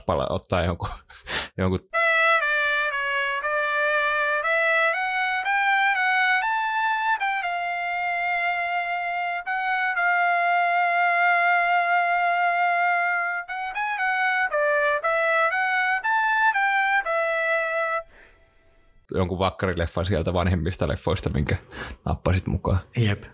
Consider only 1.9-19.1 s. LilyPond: \new Staff \with { instrumentName = "trumpet" } { \time 4/4 \tempo 4 = 119 e''4 d''4 cis''4 d''4~ | d''4 e''4 fis''4 g''4 | fis''4 a''4. g''8 f''4~ | f''2. fis''4 |
f''1~ | f''2. fis''8 gis''8 | fis''4 d''4 e''4 fis''4 | a''4 g''4 e''2 | }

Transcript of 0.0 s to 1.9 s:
pala- ottaa jonkun, jonkun,